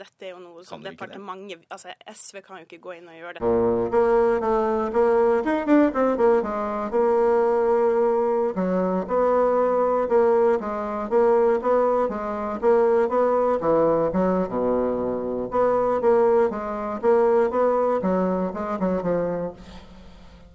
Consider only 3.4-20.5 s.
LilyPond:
\new Staff \with { instrumentName = "bassoon" } { \time 4/4 \tempo 4 = 119 ais,4 ais4 a4 ais4 | dis'8 d'8 c'8 ais8 gis4 ais4~ | ais2~ ais16 fis4 b8.~ | b4~ b16 ais4 gis4 ais8.~ |
ais16 b4 gis4 ais4 b8.~ | b16 e4 fis8. b,2 | b4 ais4 gis4 ais4 | b4 fis4 gis8 fis8 f4 | }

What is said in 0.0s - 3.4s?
Dette er jo noe som departementet altså SV kan jo ikke gå inn og gjøre